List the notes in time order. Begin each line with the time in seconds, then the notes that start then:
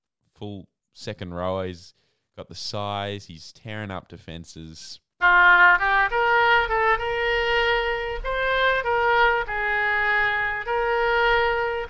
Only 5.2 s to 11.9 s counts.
5.20 F4
5.78 G4
6.11 A#4
6.68 A4
6.98 A#4
8.24 C5
8.84 A#4
9.47 G#4
10.65 A#4